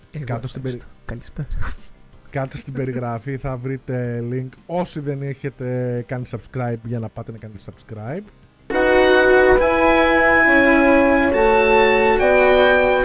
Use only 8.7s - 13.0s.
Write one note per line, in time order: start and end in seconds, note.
8.70 9.59 D#4
8.70 9.57 F#4
8.70 10.44 B4
8.70 9.60 F#5
9.57 11.31 E4
9.57 10.46 E4
9.57 11.33 G#5
10.45 11.32 C#4
10.45 12.18 C#5
11.32 12.19 A3
11.32 13.05 F#4
11.32 12.19 A5
12.18 13.05 B3
12.18 13.05 D5
12.18 13.05 G5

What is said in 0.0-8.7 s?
Εγώ κάτω στην περι... Καλησπέρα. Κάτω στην περιγραφή θα βρείτε link όσοι δεν έχετε κάνει subscribe για να πάτε να κάνετε subscribe.